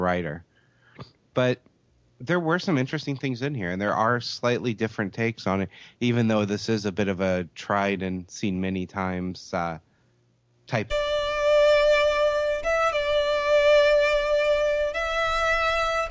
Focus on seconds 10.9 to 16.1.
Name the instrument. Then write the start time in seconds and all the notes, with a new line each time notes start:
violin
10.90 D5
12.63 E5
12.92 D5
14.93 E5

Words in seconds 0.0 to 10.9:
writer. But there were some interesting things in here, and there are slightly different takes on it, even though this is a bit of a tried and seen many times uh, type